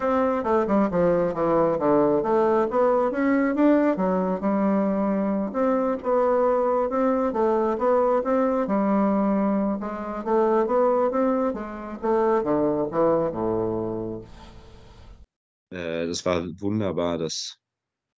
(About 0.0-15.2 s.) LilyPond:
\new Staff \with { instrumentName = "bassoon" } { \time 4/4 \tempo 4 = 135 c'4 a8 g8 f4 e4 | d4 a4 b4 cis'4 | d'4 fis4 g2~ | g8 c'4 b2 c'8~ |
c'8 a4 b4 c'4 g8~ | g2 gis4 a4 | b4 c'4 gis4 a4 | d4 e4 a,2 | }